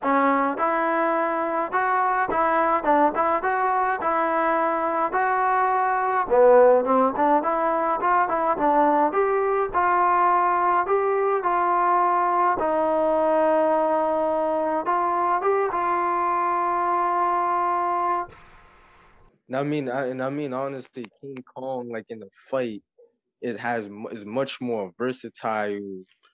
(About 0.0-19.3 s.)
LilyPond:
\new Staff \with { instrumentName = "trombone" } { \time 4/4 \tempo 4 = 105 cis'4 e'2 fis'4 | e'4 d'8 e'8 fis'4 e'4~ | e'4 fis'2 b4 | c'8 d'8 e'4 f'8 e'8 d'4 |
g'4 f'2 g'4 | f'2 dis'2~ | dis'2 f'4 g'8 f'8~ | f'1 | }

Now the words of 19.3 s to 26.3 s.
And I mean, I, and I mean, honestly, King Kong, like in the fight, it has is much more versatile